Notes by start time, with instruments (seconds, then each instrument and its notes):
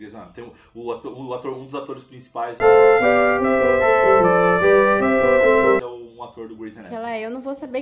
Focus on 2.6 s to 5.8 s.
2.60 tuba A3, trombone A4, horn C5, trumpet F5
3.00 tuba B3, trombone G4, horn D5
3.39 tuba C4, horn C5, trumpet E5
3.61 tuba B3
3.80 tuba A3, trombone A4
4.04 tuba G3
4.19 tuba F3, trumpet D5
4.60 tuba G3, trombone G4, horn B4
4.99 tuba C4, horn C5, trumpet E5
5.21 tuba B3
5.42 tuba A3, trombone C4
5.61 tuba G3, horn A#4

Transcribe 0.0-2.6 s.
Grey's Anatomy. Tem o, o ator, o ator- um dos atores principais